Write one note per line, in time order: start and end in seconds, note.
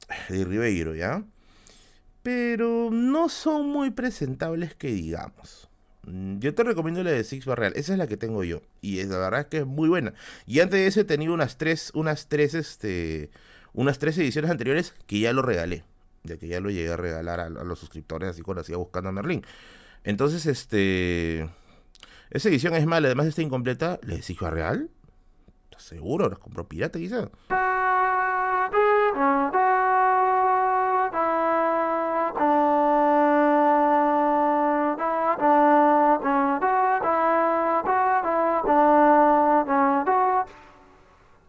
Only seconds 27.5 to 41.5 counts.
27.50 28.71 F#4
28.73 29.13 G#4
29.13 29.53 C#4
29.53 31.12 F#4
31.12 32.34 E4
32.38 34.97 D4
34.97 35.38 E4
35.39 36.20 D4
36.23 36.61 C#4
36.61 37.01 F#4
37.03 37.84 E4
37.86 38.23 F#4
38.23 38.64 E4
38.66 39.65 D4
39.65 40.06 C#4
40.06 40.46 F#4